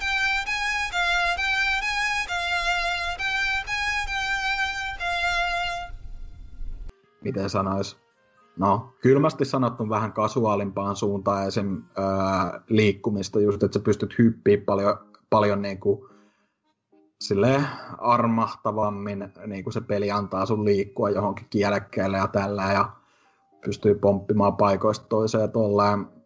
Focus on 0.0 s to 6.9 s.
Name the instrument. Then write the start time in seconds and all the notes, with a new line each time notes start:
violin
0.00 G5
0.46 G#5
0.92 F5
1.37 G5
1.81 G#5
2.27 F5
3.18 G5
3.67 G#5
4.06 G5
4.99 F5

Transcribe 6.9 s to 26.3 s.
miten sanois, no kylmästi sanottu vähän kasuaalimpaan suuntaan ja sen öö, liikkumista just, että sä pystyt hyppiä paljon, paljon niin kuin, silleen armahtavammin niin kuin se peli antaa sun liikkua johonkin kielekkeelle ja tällä ja pystyy pomppimaan paikoista toiseen tolleen.